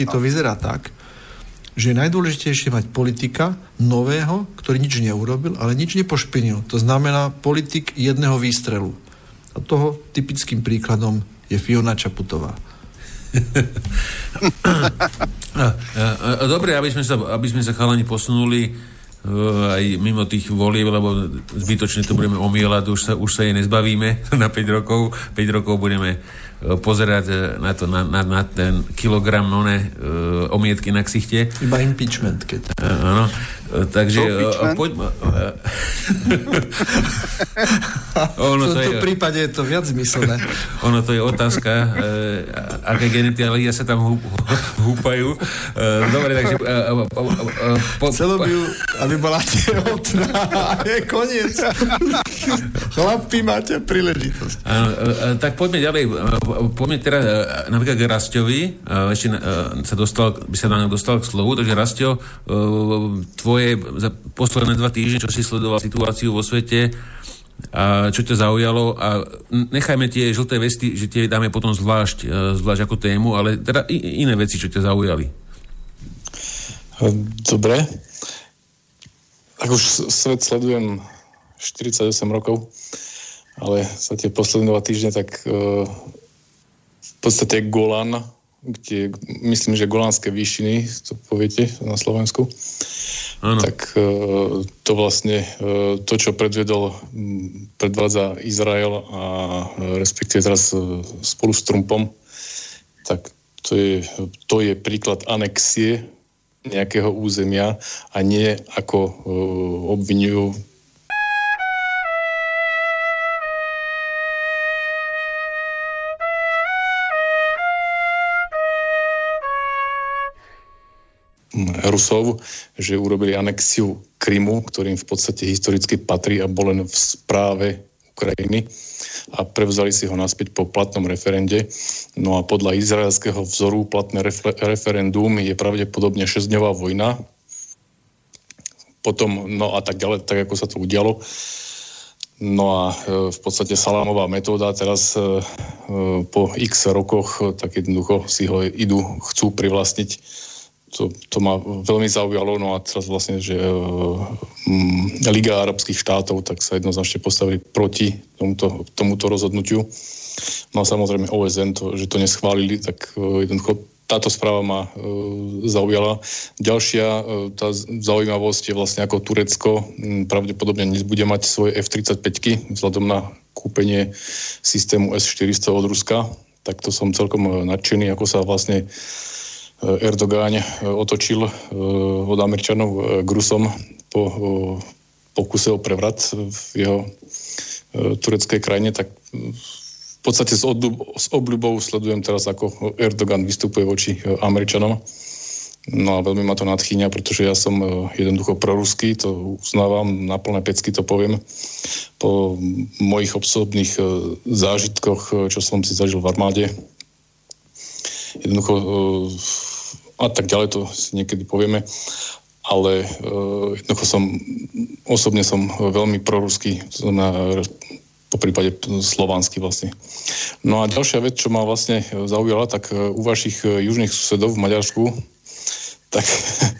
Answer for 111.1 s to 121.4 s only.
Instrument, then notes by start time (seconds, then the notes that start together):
trumpet
111.10 G#5
111.58 F#5
112.04 E5
113.40 D#5
116.19 E5
116.65 F#5
117.10 D#5
117.57 F5
118.51 D#5
119.41 C#5